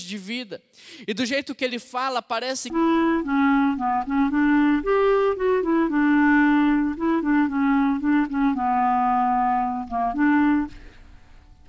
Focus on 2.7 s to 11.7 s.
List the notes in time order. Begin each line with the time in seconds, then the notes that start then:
2.70 E4
3.23 C#4
3.76 B3
4.06 C#4
4.30 D4
4.83 G4
5.36 F#4
5.62 E4
5.89 D4
6.96 E4
7.22 D4
7.48 C#4
8.00 D4
8.29 C#4
8.54 B3
9.87 A#3
10.14 D4